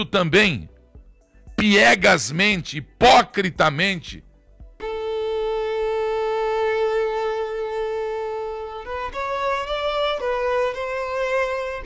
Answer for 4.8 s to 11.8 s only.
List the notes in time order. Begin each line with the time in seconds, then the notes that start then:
4.80 A4
8.84 B4
9.12 C#5
9.66 D5
10.20 B4
10.74 C5